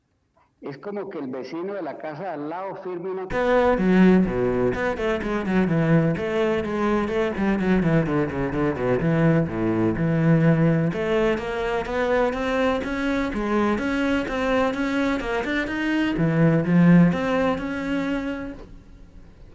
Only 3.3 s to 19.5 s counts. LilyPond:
\new Staff \with { instrumentName = "cello" } { \time 4/4 \tempo 4 = 126 b4 fis4 b,4 b8 a8 | gis8 fis8 e4 a4 gis4 | a8 g8 fis8 e8 d8 cis8 d8 b,8 | e4 a,4 e2 |
a4 ais4 b4 c'4 | cis'4 gis4 cis'4 c'4 | cis'4 ais8 d'8 dis'4 e4 | f4 c'4 cis'2 | }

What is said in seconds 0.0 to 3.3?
Es como que el vecino de la casa de al lado firme una